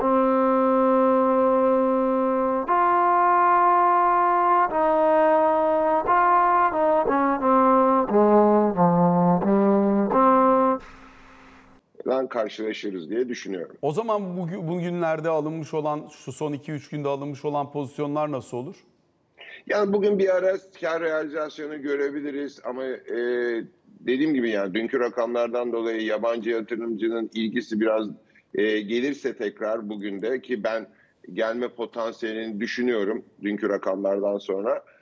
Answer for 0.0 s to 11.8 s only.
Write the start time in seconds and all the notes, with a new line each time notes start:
0.00 C4
2.67 F4
4.70 D#4
6.06 F4
6.72 D#4
7.08 C#4
7.40 C4
8.09 G#3
8.74 F3
9.43 G3
10.12 C4